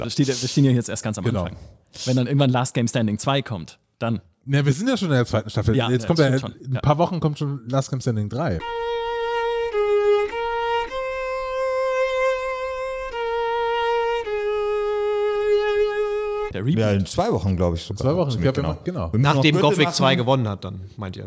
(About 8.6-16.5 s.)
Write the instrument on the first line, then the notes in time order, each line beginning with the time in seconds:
violin
8.60 A#4
9.72 G#4
10.30 A#4
10.89 C5
13.11 A#4
14.24 G#4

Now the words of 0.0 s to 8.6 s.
Wir, stehen, wir stehen ja jetzt erst ganz am genau. Anfang. Wenn dann irgendwann Last Game Standing 2 kommt, dann. Ja, wir sind ja schon in der zweiten Staffel. Ja, jetzt kommt ja, in ein paar Wochen kommt schon Last Game Standing 3.